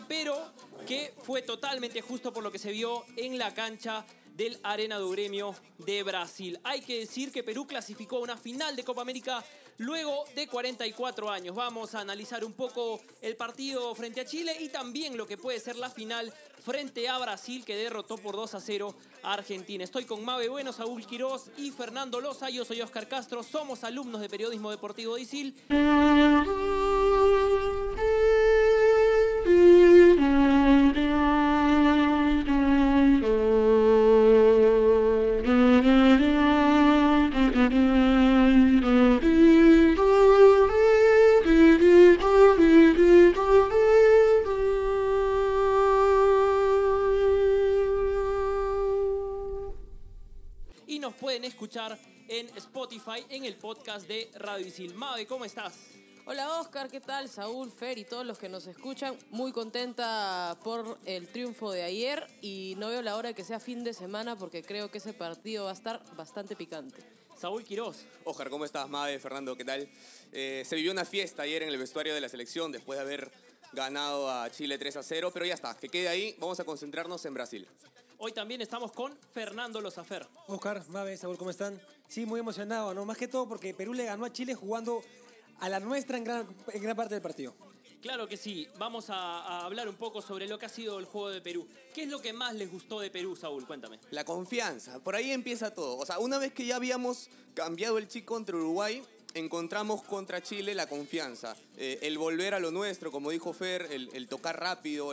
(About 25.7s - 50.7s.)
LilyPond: \new Staff \with { instrumentName = "viola" } { \time 4/4 \tempo 4 = 80 d'4 g'2 a'4~ | a'4 f'4 cis'4 d'4~ | d'4 cis'4 a2~ | a4 b8 c'8 d'4. c'16 b16 |
c'4. b8 e'4 g'4 | a'4 e'8 f'8 g'8 e'8 f'8 g'8 | a'4 g'2.~ | g'1 | }